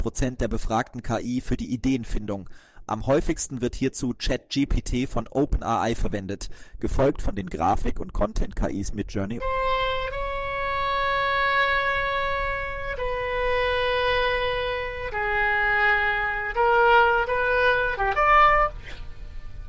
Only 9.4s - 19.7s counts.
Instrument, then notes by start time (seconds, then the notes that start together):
oboe
9.40 C5
10.11 C#5
12.97 B4
15.11 G#4
16.55 A#4
17.27 B4
17.97 G4
18.15 D5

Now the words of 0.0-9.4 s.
Prozent der Befragten KI für die Ideenfindung. Am häufigsten wird hierzu ChatGPT von OpenAI verwendet, gefolgt von den Grafik- und Content-KIs Midjourney